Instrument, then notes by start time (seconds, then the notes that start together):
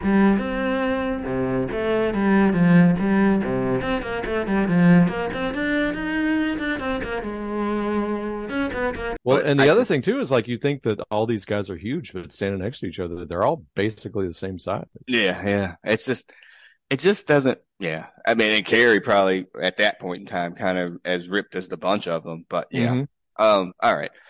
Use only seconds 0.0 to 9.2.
cello
0.02 G3
0.38 C4
1.25 C3
1.71 A3
2.14 G3
2.53 F3
2.99 G3
3.44 C3
3.81 C4
4.02 A#3
4.25 A3
4.46 G3
4.68 F3
5.08 A#3
5.33 C4
5.54 D4
5.93 D#4
6.58 D4
6.79 C4
7.03 A#3
7.22 G#3
8.49 C#4
8.73 B3
8.95 A#3